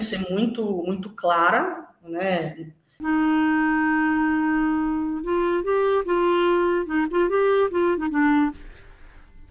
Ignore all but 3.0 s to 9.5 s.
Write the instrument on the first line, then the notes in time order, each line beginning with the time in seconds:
clarinet
3.00 D#4
5.23 F4
5.63 G4
6.05 F4
6.85 D#4
7.10 F4
7.29 G4
7.71 F4
7.97 D#4
8.10 D4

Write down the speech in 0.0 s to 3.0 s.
ser muito, muito clara, né?